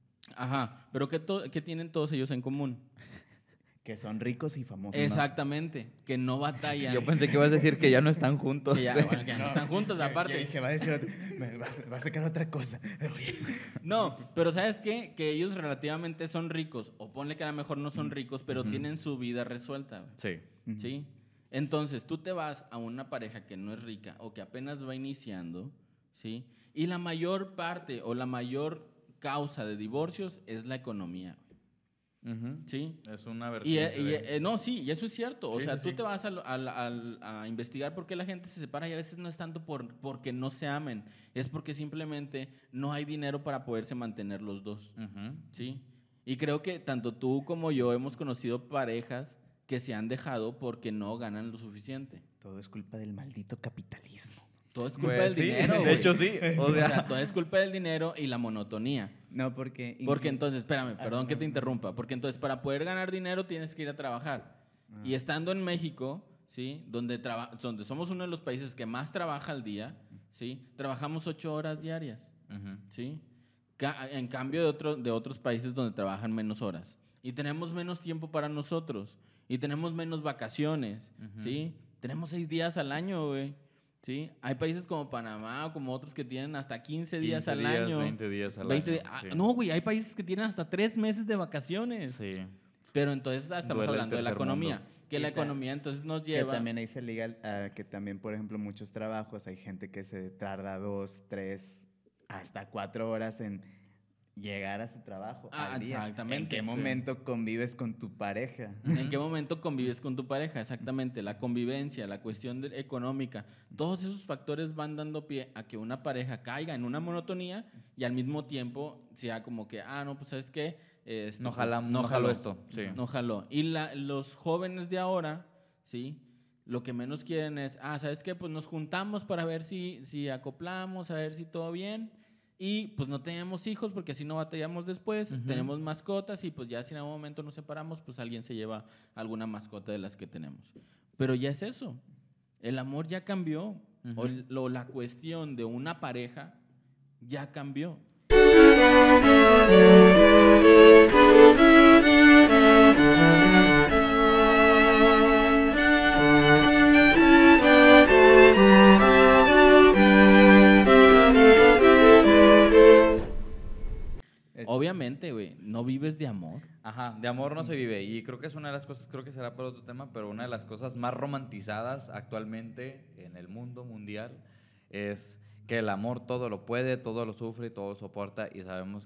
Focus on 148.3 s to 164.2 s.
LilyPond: <<
  \new Staff \with { instrumentName = "violin" } { \time 4/4 \tempo 4 = 129 fis''2 e''4 d''4~ | d''4 cis''4 b'8 a'8 e''4 | fis''4 e''4 fis''2 | e''1 |
fis''2~ fis''8 g''8 a''4 | g''4 a''4 ais''4 a''4~ | a''4 g''2 e''4 | f''4 e''4 d''4 c''4 | }
  \new Staff \with { instrumentName = "violin" } { \time 4/4 a'4 b'4 cis''2 | b'4 a'4 gis'4 a'4~ | a'1~ | a'1~ |
a'1 | d''4 c''4 b'4 e''4 | d''4 b'2 g'4 | a'4 g'8 a'8 b'4 a'4 | }
  \new Staff \with { instrumentName = "viola" } { \time 4/4 fis'8 e'8 d'4 cis'8 b8 a4 | e'2 d'4 e'4 | d'4 cis'4 d'2 | cis'1 |
d'2. e'4 | d'4 fis'4 g'2 | fis'4 d'2 c'4~ | c'8 d'8 e'2. | }
  \new Staff \with { instrumentName = "cello" } { \time 4/4 d'8 cis'8 b4 a4 fis4 | gis4 a4 b4 cis'4 | d'4 a4 d8 e8 fis8 d8 | a1 |
d'4 d4 d'4 cis'4 | b4 a4 g4 c'4 | d'4 g2 c'8 ais8 | a8 b8 c'4 gis4 a4 | }
>>